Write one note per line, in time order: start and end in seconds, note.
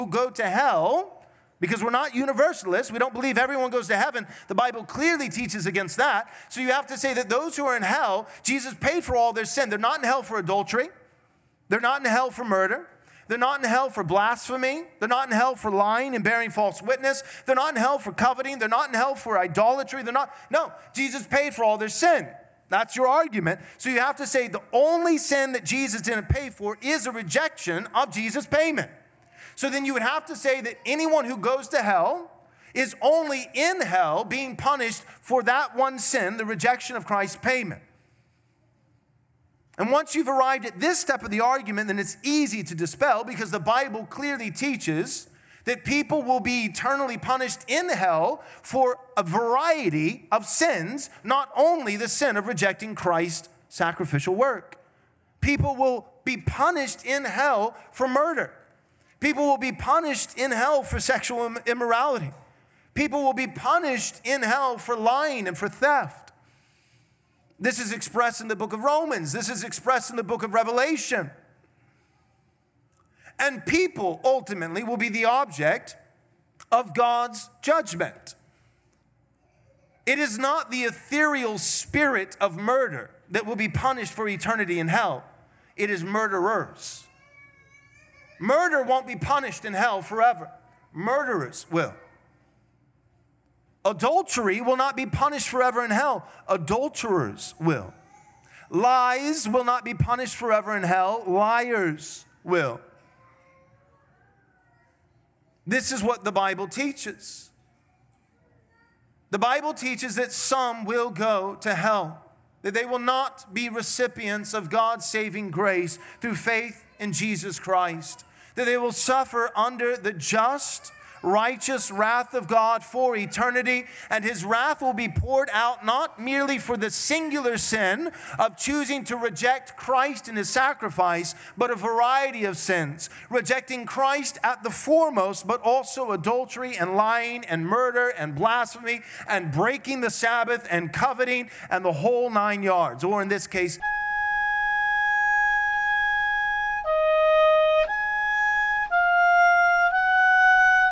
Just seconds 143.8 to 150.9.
143.80 146.84 G#5
146.84 147.86 D#5
147.86 148.88 G#5
148.90 149.91 F5
149.91 150.91 F#5